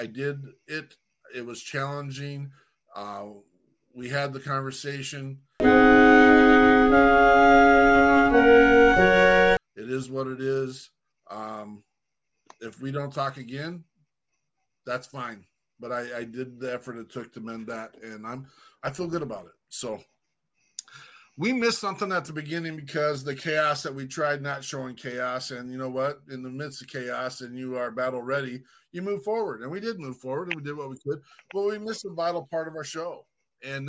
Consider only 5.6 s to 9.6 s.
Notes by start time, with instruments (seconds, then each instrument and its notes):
5.60 tuba C4, viola D#4, clarinet G#4 F#5
6.89 tuba C#4, viola C#4, clarinet F5
8.31 tuba A#3, clarinet A#4 F#5
8.96 tuba F#3, viola A#4, clarinet C#5